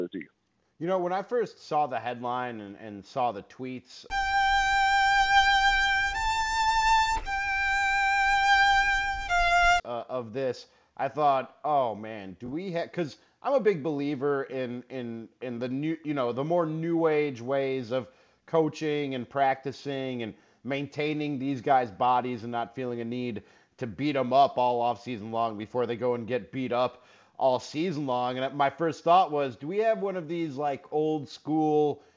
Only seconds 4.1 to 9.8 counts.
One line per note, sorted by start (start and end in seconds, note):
4.10 6.14 G5
6.14 7.18 A5
7.26 9.29 G5
9.29 9.80 F5